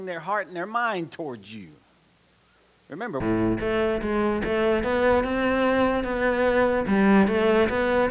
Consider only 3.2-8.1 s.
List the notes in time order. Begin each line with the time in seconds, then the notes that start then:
3.20 A2
3.60 A3
4.01 G#3
4.44 A3
4.83 B3
5.24 C4
6.03 B3
6.87 G3
7.27 A3
7.69 B3